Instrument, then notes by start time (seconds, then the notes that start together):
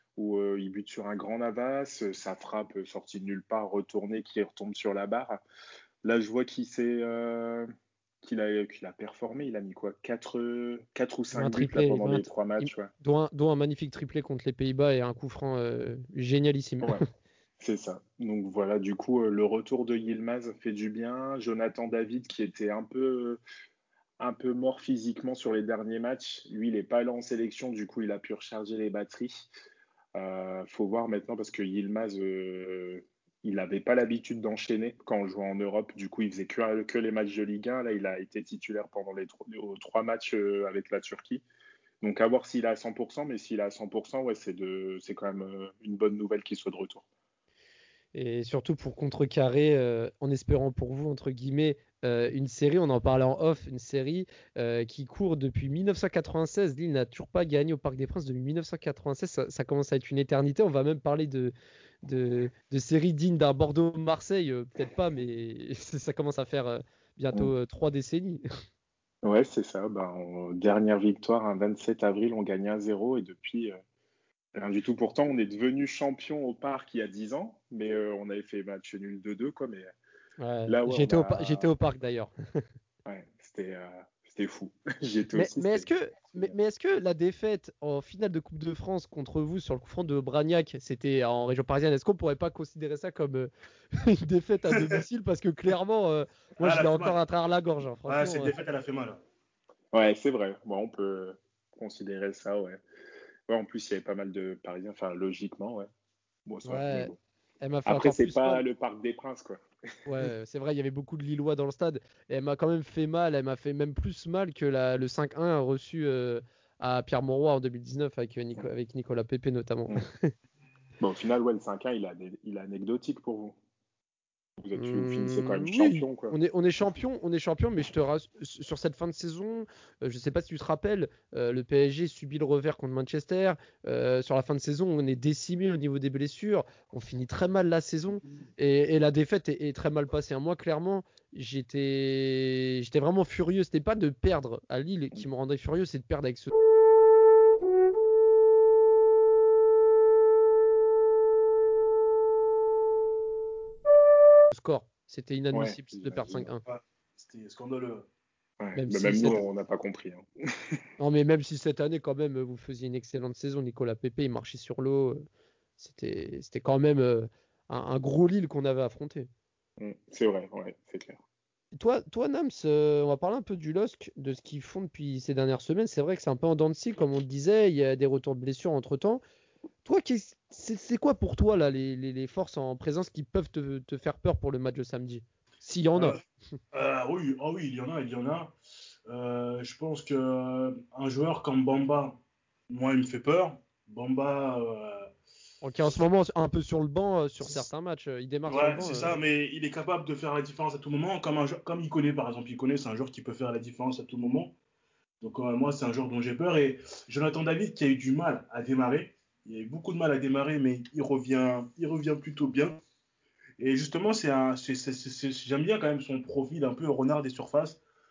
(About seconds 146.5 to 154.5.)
horn
146.50 A4
147.61 F#4
147.93 A4
153.84 D5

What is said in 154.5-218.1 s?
score. C'était inadmissible de perdre 5-1. C'était scandaleux. Même, nous, on n'a pas compris. Hein. non, mais même si cette année, quand même, vous faisiez une excellente saison, Nicolas Pépé, il marchait sur l'eau. C'était, c'était quand même euh, un, gros Lille qu'on avait affronté. Mm, c'est vrai, ouais, c'est clair. Toi, toi Nams, euh, on va parler un peu du LOSC, de ce qu'ils font depuis ces dernières semaines. C'est vrai que c'est un peu en dents de scie, comme on le disait. Il y a des retours de blessures entre temps. Toi, c'est quoi pour toi là, les, les, forces en présence qui peuvent te, te, faire peur pour le match de samedi? S'il y en a. Euh, oui, oh oui, il y en a, il y en a. Euh, je pense que un joueur comme Bamba, moi, il me fait peur. Bamba. Euh, ok, en ce moment, un peu sur le banc sur certains matchs. Il démarre ouais, c'est ça, mais il est capable de faire la différence à tout moment. Comme, un, comme il connaît, par exemple, il connaît, c'est un joueur qui peut faire la différence à tout moment. Donc, moi, c'est un joueur dont j'ai peur. Et Jonathan David, qui a eu du mal à démarrer. Il a eu beaucoup de mal à démarrer, mais il revient, il revient plutôt bien. Et justement, c'est j'aime bien quand même son profil un peu renard des surfaces.